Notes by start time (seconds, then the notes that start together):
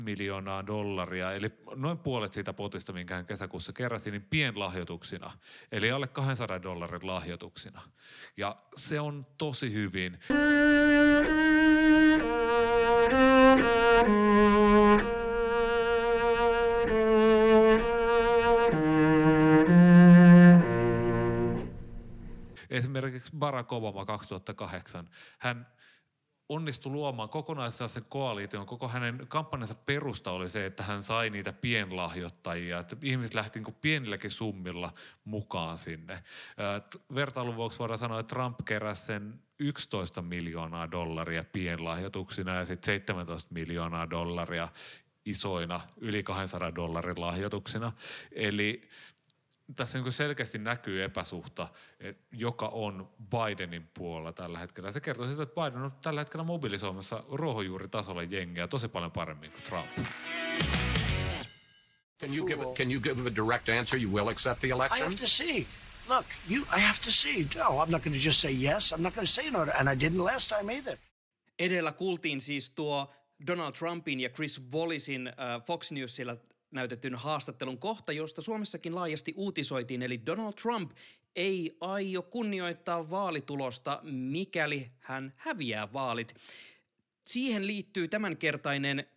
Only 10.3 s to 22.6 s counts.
10.30 D4
11.26 D#4
12.19 A#3
13.10 C4
13.60 A#3
14.05 G#3
15.00 A#3
16.88 A3
17.79 A#3
18.72 D#3
19.67 F3
20.62 A#2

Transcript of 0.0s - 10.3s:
miljoonaa dollaria, eli noin puolet siitä potista, minkä hän kesäkuussa keräsi, niin pienlahjoituksina, eli alle 200 dollarin lahjoituksina. Ja se on tosi hyvin.